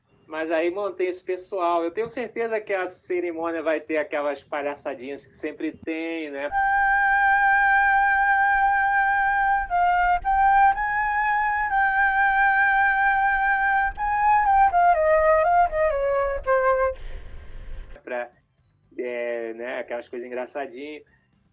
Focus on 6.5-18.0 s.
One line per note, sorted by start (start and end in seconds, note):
6.50 9.69 G5
9.69 10.19 F5
10.23 10.73 G5
10.74 11.70 G#5
11.70 13.93 G5
13.97 14.45 G#5
14.45 14.70 G5
14.71 14.94 F5
14.94 15.43 D#5
15.43 15.68 F5
15.69 15.90 D#5
15.90 16.40 C#5
16.45 16.95 C5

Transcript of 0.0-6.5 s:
Mas aí mantém esse pessoal. Eu tenho certeza que a cerimônia vai ter aquelas palhaçadinhas que sempre tem, né?